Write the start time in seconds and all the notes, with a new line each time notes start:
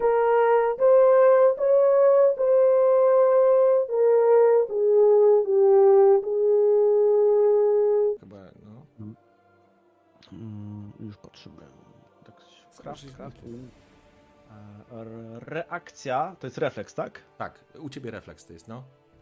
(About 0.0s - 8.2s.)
0.00 A#4
0.78 C5
1.57 C#5
2.37 C5
3.89 A#4
4.69 G#4
5.44 G4
6.22 G#4